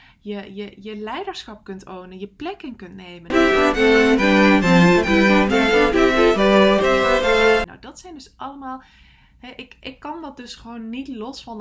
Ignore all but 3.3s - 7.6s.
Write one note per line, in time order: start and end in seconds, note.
3.30 3.52 C4
3.30 3.52 E4
3.30 3.74 G4
3.30 3.73 E5
3.54 3.75 B3
3.54 3.76 D4
3.73 4.18 A3
3.73 4.20 C4
3.73 4.16 A4
3.73 4.17 F#5
4.16 4.61 G3
4.16 4.63 D4
4.16 4.60 B4
4.16 4.61 G5
4.61 4.94 F3
4.61 4.82 C4
4.61 5.04 C5
4.61 5.02 A5
4.82 5.04 F4
4.95 5.06 A3
5.02 5.50 G3
5.02 5.27 E4
5.02 5.49 B4
5.02 5.46 G5
5.27 5.47 D4
5.47 5.71 A3
5.47 5.69 C4
5.47 5.92 A4
5.47 5.93 F5
5.71 5.92 B3
5.71 5.91 D4
5.91 6.34 C4
5.91 6.13 E4
5.91 6.13 G4
5.91 6.37 E5
6.16 6.35 F4
6.16 6.36 A4
6.34 6.78 G3
6.34 7.22 G4
6.34 6.78 B4
6.34 6.81 D5
6.78 7.02 C4
6.78 7.64 C5
6.78 7.22 E5
7.02 7.21 B3
7.21 7.64 A3
7.21 7.64 A4
7.21 7.64 F5